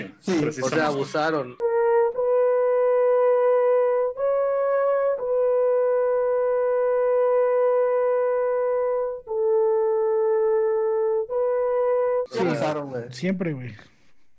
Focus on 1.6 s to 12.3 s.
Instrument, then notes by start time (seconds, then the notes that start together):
horn
1.60 A#4
2.14 B4
4.16 C#5
5.18 B4
9.27 A4
11.28 B4